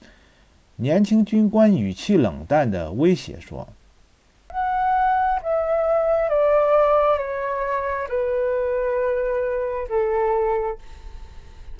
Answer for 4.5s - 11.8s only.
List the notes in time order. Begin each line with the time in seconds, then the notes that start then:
4.50 F#5
5.42 E5
6.29 D5
7.17 C#5
8.09 B4
9.89 A4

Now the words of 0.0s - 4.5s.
年轻军官语气冷淡地威胁说